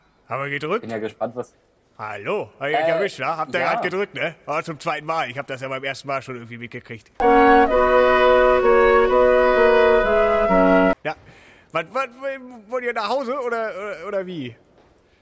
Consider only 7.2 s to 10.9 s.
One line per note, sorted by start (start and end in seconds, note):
7.20 7.67 A#3
7.20 7.69 C#4
7.20 7.67 C#5
7.20 7.66 F#5
7.66 8.61 B3
7.66 10.03 F#4
7.66 8.62 B4
7.66 8.59 D#5
8.61 9.08 A#3
8.61 9.08 C#5
9.08 9.55 B3
9.08 10.48 B4
9.08 10.04 D#5
9.55 10.01 A#3
10.03 10.48 G#3
10.03 10.49 G#4
10.03 10.93 E5
10.48 10.93 F#3
10.48 10.93 C#4
10.48 10.93 A#4